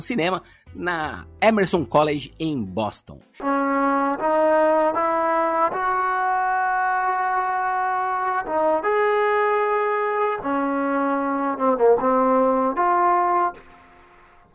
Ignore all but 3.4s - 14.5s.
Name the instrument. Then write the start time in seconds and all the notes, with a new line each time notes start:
trombone
3.40 C#4
4.19 D#4
4.94 E4
5.72 F#4
8.45 D#4
8.83 G#4
10.42 C#4
11.57 C4
11.77 A#3
12.00 C4
12.75 F4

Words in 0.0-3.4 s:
cinema na Emerson College em Boston.